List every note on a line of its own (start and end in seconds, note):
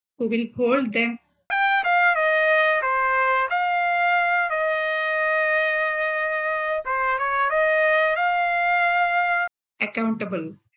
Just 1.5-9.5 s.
1.50 1.83 G5
1.84 2.15 F5
2.15 2.81 D#5
2.82 3.48 C5
3.50 4.49 F5
4.49 6.83 D#5
6.85 7.18 C5
7.18 7.50 C#5
7.50 8.15 D#5
8.15 9.48 F5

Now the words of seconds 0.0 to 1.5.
who will hold them